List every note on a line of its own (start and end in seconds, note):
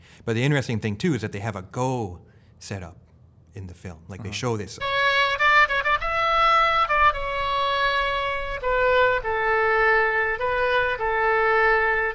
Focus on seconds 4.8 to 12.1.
4.80 5.38 C#5
5.38 5.68 D5
5.68 5.83 C#5
5.83 5.98 D5
6.00 6.88 E5
6.88 7.13 D5
7.13 8.60 C#5
8.62 9.20 B4
9.23 10.39 A4
10.39 10.98 B4
10.98 12.14 A4